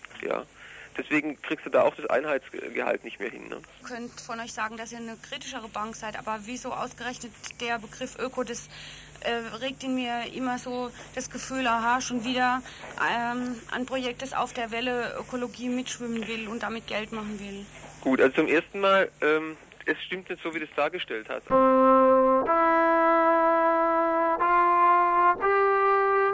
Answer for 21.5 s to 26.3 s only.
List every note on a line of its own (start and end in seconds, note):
21.50 22.45 C4
22.45 24.39 E4
24.39 25.36 F4
25.41 26.33 G4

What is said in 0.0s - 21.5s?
Ja. Deswegen kriegst du da auch das Einheitsgehalt nicht mehr hin. Ne? könnt von euch sagen, dass ihr eine kritischere Bank seid, aber wieso ausgerechnet der Begriff Öko, das äh, regt in mir immer so das Gefühl, aha, schon wieder ähm, ein Projekt, das auf der Welle Ökologie mitschwimmen will und damit Geld machen will. Gut, also zum ersten Mal, ähm, es stimmt nicht so, wie du es dargestellt hast.